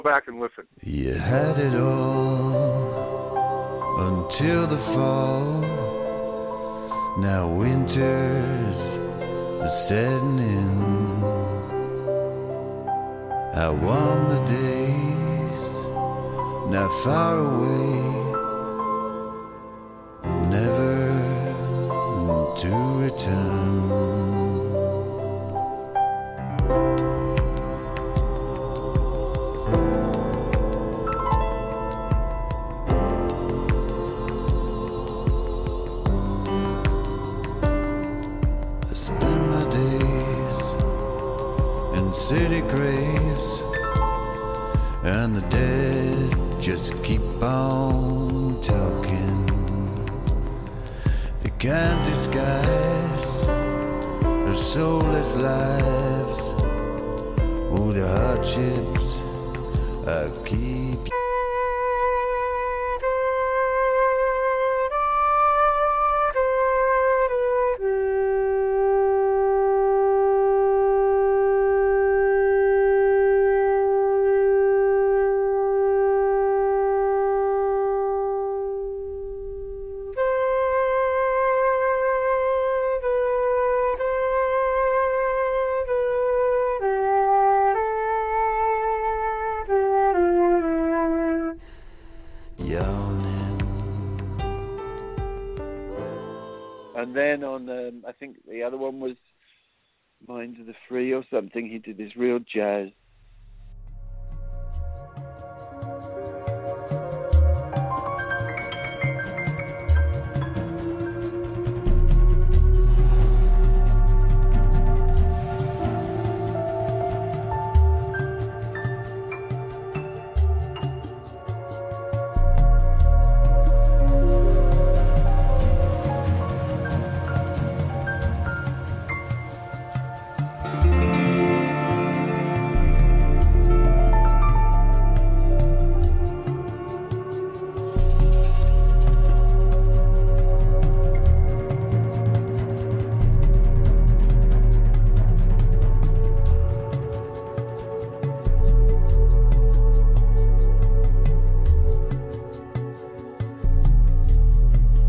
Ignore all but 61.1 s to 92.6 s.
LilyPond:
\new Staff \with { instrumentName = "flute" } { \time 4/4 \tempo 4 = 63 b'2 c''2 | d''4. c''4 b'8 g'4~ | g'1~ | g'1~ |
g'1 | c''2. b'4 | c''2 b'4 g'4 | a'2 g'8 f'8 e'4 | }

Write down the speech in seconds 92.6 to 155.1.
yawning. And then on, um, I think the other one was Minds of the Free or something. He did this real jazz.